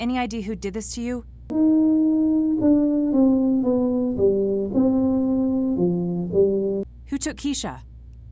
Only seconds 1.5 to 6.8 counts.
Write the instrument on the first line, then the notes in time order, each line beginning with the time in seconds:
tuba
1.50 D#4
2.60 D4
3.12 C4
3.63 B3
4.17 G3
4.74 C4
5.77 F3
6.33 G3